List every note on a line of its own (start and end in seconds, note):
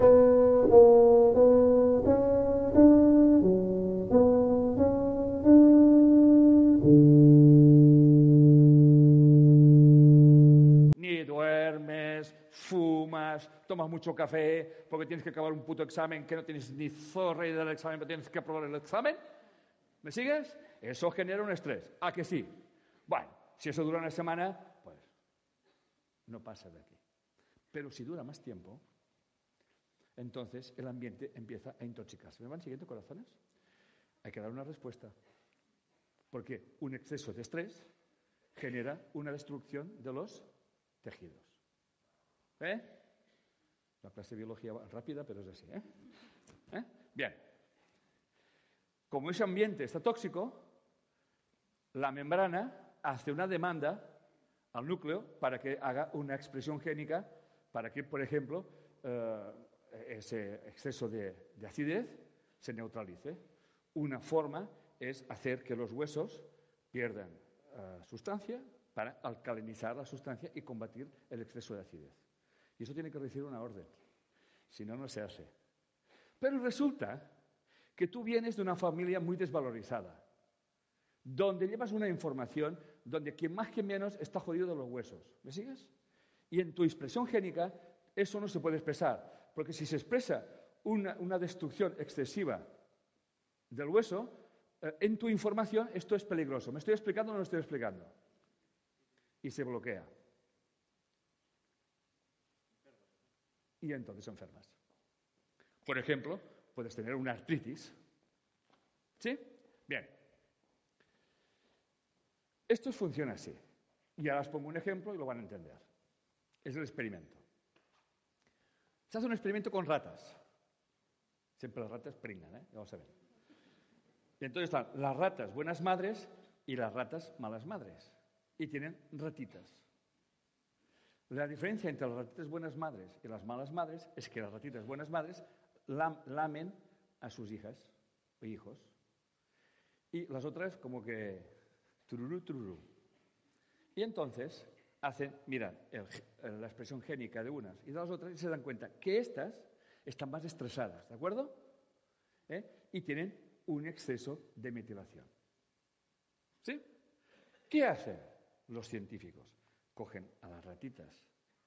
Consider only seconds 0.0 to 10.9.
0.00 0.68 B3
0.69 1.34 A#3
1.34 2.02 B3
2.05 2.73 C#4
2.74 3.42 D4
3.42 4.10 F#3
4.10 4.76 B3
4.76 5.43 C#4
5.43 6.80 D4
6.83 10.92 D3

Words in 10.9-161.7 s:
ni duermes, fumas, tomas mucho café porque tienes que acabar un puto examen que no tienes ni zorra del examen, pero tienes que aprobar el examen. ¿Me sigues? Eso genera un estrés. ¿A que sí? Bueno, si eso dura una semana, pues no pasa de aquí. Pero si dura más tiempo, entonces el ambiente empieza a intoxicarse. ¿Me van siguiendo, corazones? Hay que dar una respuesta. Porque un exceso de estrés genera una destrucción de los tejidos. ¿Eh? La clase de biología va rápida, pero es así. ¿eh? ¿Eh? Bien. Como ese ambiente está tóxico, la membrana hace una demanda al núcleo para que haga una expresión génica, para que, por ejemplo, eh, ese exceso de, acidez se neutralice. Una forma es hacer que los huesos pierdan eh, sustancia para alcalinizar la sustancia y combatir el exceso de acidez. Y eso tiene que recibir una orden, si no, no se hace. Pero resulta que tú vienes de una familia muy desvalorizada, donde llevas una información donde quien más que menos está jodido de los huesos. ¿Me sigues? Y en tu expresión génica eso no se puede expresar, porque si se expresa una, destrucción excesiva del hueso, eh, en tu información esto es peligroso. ¿Me estoy explicando o no me estoy explicando? Y se bloquea. Y entonces enfermas. Por ejemplo, puedes tener una artritis. ¿Sí? Bien. Esto funciona así. Y ahora os pongo un ejemplo y lo van a entender. Es el experimento. Se hace un experimento con ratas. Siempre las ratas pringan, ¿eh? Vamos a ver. Y entonces están las ratas buenas madres y las ratas malas madres. Y tienen ratitas. La diferencia entre las ratitas buenas madres y las malas madres es que las ratitas buenas madres lamen a sus hijas o hijos. Y las otras como que tururú, tururú. Y entonces hacen, miran la expresión génica de unas y de las otras y se dan cuenta que estas están más estresadas, ¿de acuerdo? ¿Eh? Y tienen un exceso de metilación. ¿Sí? ¿Qué hacen los científicos? Cogen a las ratitas